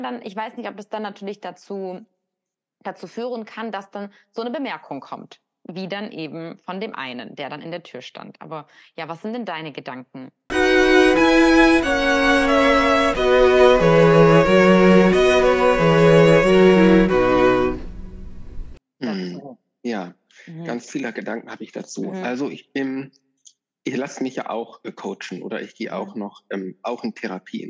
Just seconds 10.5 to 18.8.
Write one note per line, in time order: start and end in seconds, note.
10.50 11.16 D#4
10.50 11.16 F#4
10.50 11.83 B4
10.50 11.15 F#5
11.15 11.81 E4
11.15 11.83 E4
11.15 11.81 G#5
11.82 13.15 A#3
11.82 13.14 C#4
11.82 13.15 C#5
11.82 12.47 F#5
12.47 13.13 E5
13.15 13.80 B3
13.15 13.78 F#4
13.15 14.44 B4
13.15 13.80 D#5
13.78 14.46 E3
13.78 14.44 G#4
13.78 15.12 C#5
14.44 15.12 F#3
14.44 15.77 F#4
14.44 15.10 A#4
15.12 15.78 B3
15.12 16.45 B4
15.12 15.43 D#5
15.43 17.08 C#5
15.77 16.42 E3
15.77 16.43 G#4
16.42 17.08 F#3
16.42 16.75 F#4
16.42 17.08 A#4
16.75 17.08 E4
17.08 17.76 B2
17.08 17.77 D#4
17.08 17.74 F#4
17.08 17.75 B4